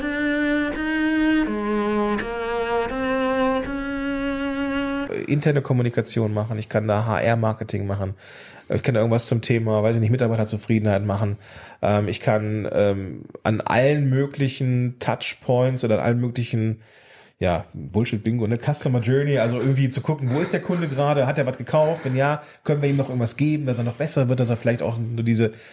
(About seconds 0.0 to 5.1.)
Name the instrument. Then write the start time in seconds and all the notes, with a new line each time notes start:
cello
0.00 D4
0.75 D#4
1.46 G#3
2.20 A#3
2.89 C4
3.65 C#4